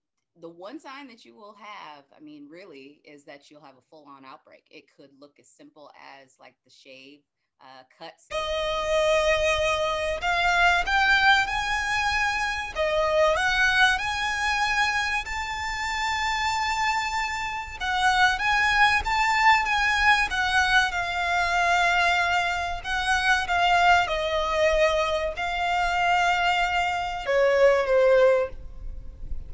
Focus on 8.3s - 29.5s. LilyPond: \new Staff \with { instrumentName = "violin" } { \time 4/4 \tempo 4 = 95 dis''2. f''4 | g''4 gis''2 dis''4 | fis''4 gis''2 a''4~ | a''2. fis''4 |
gis''4 a''4 gis''4 fis''4 | f''2. fis''4 | f''4 dis''2 f''4~ | f''2 cis''4 c''4 | }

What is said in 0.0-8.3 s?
The one sign that you will have, I mean, really, is that you'll have a full on outbreak. It could look as simple as like the shave uh, cuts.